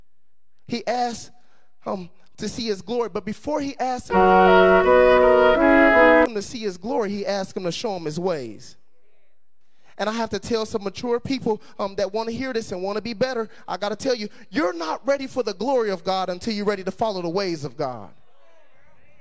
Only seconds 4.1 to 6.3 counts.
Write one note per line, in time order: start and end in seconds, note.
4.10 4.83 F#3
4.10 5.54 F#4
4.10 4.83 A#4
4.10 4.46 F#5
4.46 4.82 E5
4.83 5.55 B3
4.83 5.20 B4
4.83 5.55 D#5
5.21 5.57 A#4
5.54 5.91 C#4
5.54 5.90 E4
5.54 6.26 G#4
5.54 6.26 E5
5.92 6.26 B3
5.92 6.26 D#4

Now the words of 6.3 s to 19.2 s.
him to see his glory, he asked him to show him his ways. And I have to tell some mature people um, that want to hear this and want to be better, I got to tell you, you're not ready for the glory of God until you're ready to follow the ways of God.